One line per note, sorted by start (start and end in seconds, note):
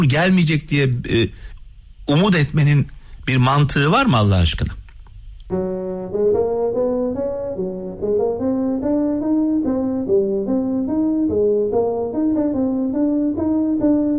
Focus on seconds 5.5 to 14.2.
5.50 6.12 F#3
6.12 6.33 G#3
6.33 6.74 A#3
6.74 7.14 B3
7.14 7.56 C#4
7.56 7.97 F#3
8.01 8.19 G#3
8.19 8.39 A#3
8.39 8.80 C4
8.81 9.21 D4
9.21 9.62 D#4
9.65 10.06 C4
10.07 10.46 G3
10.46 10.87 C4
10.87 11.28 D#4
11.29 11.70 G#3
11.72 12.13 A#3
12.13 12.34 D#4
12.35 12.53 D4
12.53 12.93 C4
12.93 13.34 D4
13.37 13.78 D#4
13.80 14.18 D4